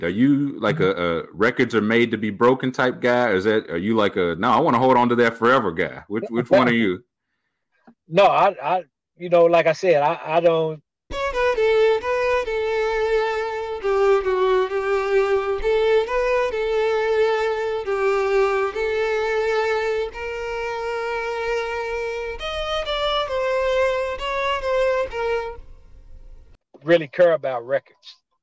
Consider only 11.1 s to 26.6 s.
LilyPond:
\new Staff \with { instrumentName = "violin" } { \time 4/4 \tempo 4 = 133 cis''8 b'8 a'4 b'4 a'4~ | a'2 g'4 fis'4 | g'2 a'4 b'4 | a'2. g'4~ |
g'4 a'2. | ais'1~ | ais'4 dis''4 d''4 c''4~ | c''4 cis''4 c''4 ais'4 | }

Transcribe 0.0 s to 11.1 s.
Are you like a, a records are made to be broken type guy? Or is that are you like a no? I want to hold on to that forever guy. Which which one are you? No, I, I, you know, like I said, I, I don't